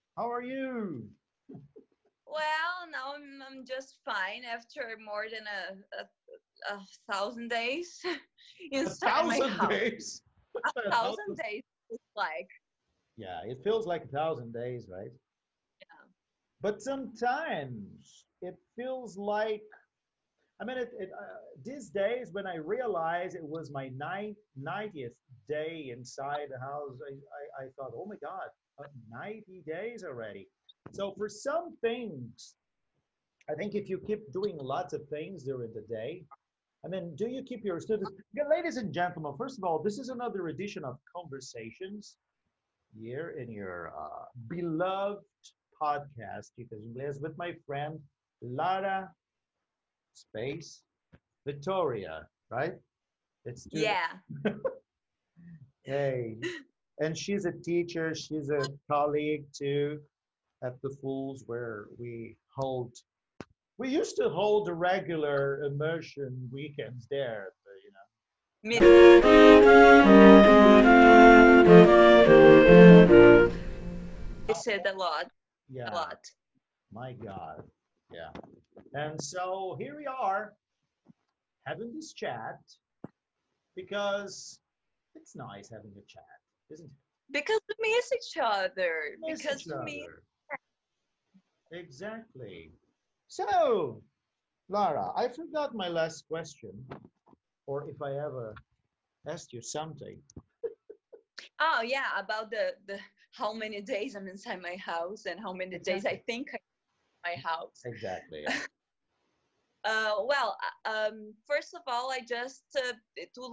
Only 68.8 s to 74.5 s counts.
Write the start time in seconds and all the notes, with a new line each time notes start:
68.80 A#3 F4 A#4 C#5
69.21 C4 D#4 G#4 D#5
69.60 C#4 F5
70.03 G3 A#4 D#5
70.43 G#3 C4 G#4
70.63 F#4
70.83 A3 F4 F5
71.65 F3 A3 D#5
71.84 A#3 D5
72.25 D#3 G4 C5
72.65 F3 A3 F4
72.87 D#4
73.05 A#2 F3 D4 A#4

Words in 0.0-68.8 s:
How are you? Well, now I'm, I'm just fine after more than a, a, a thousand days A inside my thousand house. days. A thousand days, it's like. Yeah, it feels like a thousand days, right? Yeah. But sometimes it feels like, I mean, it, it, uh, these days when I realized it was my nine, 90th day inside the house, I, I, I thought, oh my God, uh, 90 days already. So for some things, I think if you keep doing lots of things during the day, I mean, do you keep your students? Ladies and gentlemen, first of all, this is another edition of Conversations here in your uh, beloved podcast, Chicas Inglés, with my friend Lara Space Victoria, right? It's Yeah. Hey, and she's a teacher. She's a colleague too at the Fools, where we hold. We used to hold the regular immersion weekends there, but, you know.